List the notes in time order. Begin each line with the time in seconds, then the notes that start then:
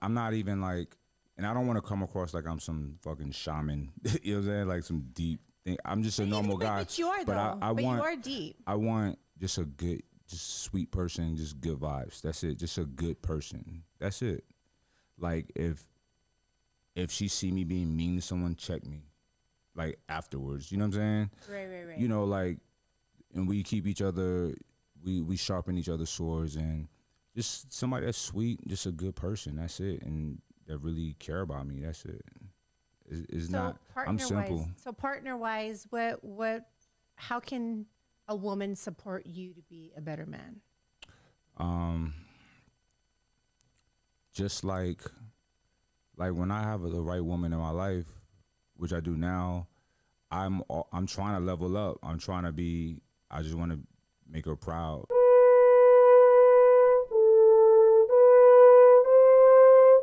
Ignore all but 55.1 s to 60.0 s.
55.10 B4
57.11 A4
58.08 B4
59.04 C5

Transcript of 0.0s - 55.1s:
I'm not even like, and I don't want to come across like I'm some fucking shaman. you know what I'm saying? Like some deep thing. I'm just a normal but, guy. But you are but though. I, I but want. you are deep. I want just a good, just sweet person, just good vibes. That's it. Just a good person. That's it. Like if if she see me being mean to someone, check me. Like afterwards. You know what I'm saying? Right, right, right. you know, like, and we keep each other, we we sharpen each other's swords, and just somebody that's sweet, just a good person. That's it, and that really care about me. That's it. It's, it's so not. I'm simple. wise. So partner wise, what what? How can a woman support you to be a better man? Um, just like, like when I have the right woman in my life, which I do now, I'm I'm trying to level up. I'm trying to be. I just want to make her proud.